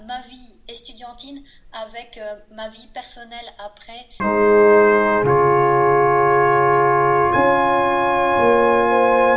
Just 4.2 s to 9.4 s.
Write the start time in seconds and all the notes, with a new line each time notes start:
4.20 G#3 D#4 G#4 C5
5.23 C#3 F4 C#5
7.32 C#4 C#5 G#5
8.38 A#3
8.89 C5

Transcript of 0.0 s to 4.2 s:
ma, vie estudiantine avec euh, ma vie personnelle après